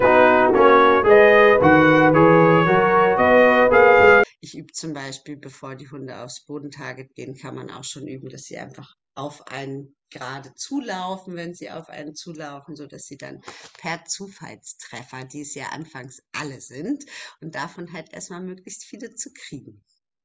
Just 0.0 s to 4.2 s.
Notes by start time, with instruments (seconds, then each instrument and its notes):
0.00 tuba B3, trombone D#4, horn F#4, trumpet B4
0.53 tuba A#3, trombone C#4, trumpet C#5
1.03 tuba G#3, trombone G#4, horn B4, trumpet D#5
1.61 tuba D#3, trombone F#4, trumpet F#5
2.13 tuba E3, trombone G#4, trumpet C#5
2.65 tuba F#3, trombone F#4, horn A#4
3.17 tuba B3, horn B4, trumpet D#5
3.70 tuba A#3, trombone G#4, trumpet F5
4.00 tuba G#3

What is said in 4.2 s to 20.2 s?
Ich übe zum Beispiel, bevor die Hunde aufs Bodentarget gehen, kann man auch schon üben, dass sie einfach auf einen gerade zulaufen, wenn sie auf einen zulaufen, so dass sie dann per Zufallstreffer, die es ja anfangs alle sind, und davon halt erstmal möglichst viele zu kriegen.